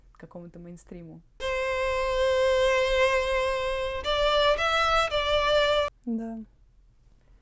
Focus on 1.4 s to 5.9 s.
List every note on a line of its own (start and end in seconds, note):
1.40 4.03 C5
4.04 4.56 D5
4.57 5.10 E5
5.10 5.88 D5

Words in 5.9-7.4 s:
Да.